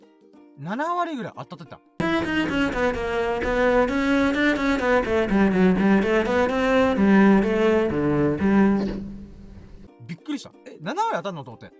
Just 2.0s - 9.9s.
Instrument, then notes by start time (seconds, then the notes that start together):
cello
2.00 E4
2.24 D#4
2.49 C#4
2.73 B3
2.94 A#3
3.43 B3
3.88 C#4
4.34 D4
4.56 C#4
4.79 B3
5.05 A3
5.30 G3
5.52 F#3
5.79 G3
6.02 A3
6.26 B3
6.49 C4
6.96 G3
7.42 A3
7.90 D3
8.40 G3